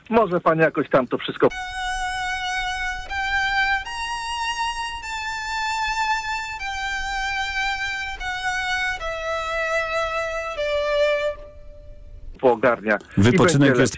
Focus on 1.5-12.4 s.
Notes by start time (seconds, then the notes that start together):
1.50 F#5
3.09 G5
3.85 A#5
5.02 A5
6.59 G5
8.20 F#5
9.00 E5
10.56 D5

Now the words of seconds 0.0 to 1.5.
może pan jakoś tam to wszystko